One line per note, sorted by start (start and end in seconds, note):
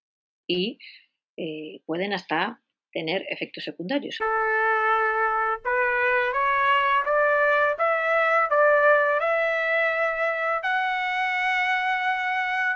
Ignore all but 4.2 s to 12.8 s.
4.20 5.61 A4
5.64 6.32 B4
6.32 7.04 C#5
7.05 7.76 D5
7.78 8.50 E5
8.50 9.20 D5
9.20 10.63 E5
10.63 12.76 F#5